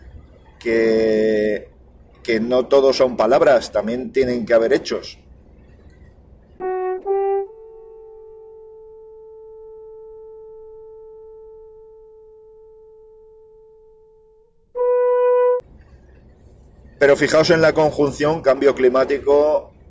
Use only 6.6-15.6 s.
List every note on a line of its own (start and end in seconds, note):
6.60 7.01 F#4
7.05 7.46 G4
7.46 14.74 A4
14.75 15.60 B4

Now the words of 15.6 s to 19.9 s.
Pero fijaos en la conjunción cambio climático,